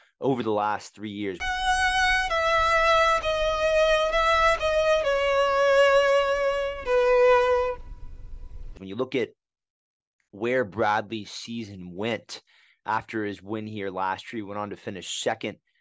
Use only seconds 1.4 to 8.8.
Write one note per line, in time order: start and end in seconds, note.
1.40 2.29 F#5
2.29 3.20 E5
3.22 4.11 D#5
4.11 4.57 E5
4.59 5.03 D#5
5.03 6.85 C#5
6.85 7.76 B4